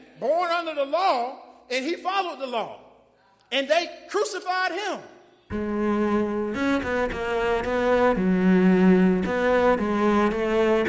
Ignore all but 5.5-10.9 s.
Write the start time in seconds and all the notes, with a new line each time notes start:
5.50 G#3
6.54 C#4
6.83 B3
7.12 A#3
7.64 B3
8.16 F#3
9.25 B3
9.78 G#3
10.31 A3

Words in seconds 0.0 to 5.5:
born under the law, and he followed the law. And they crucified him.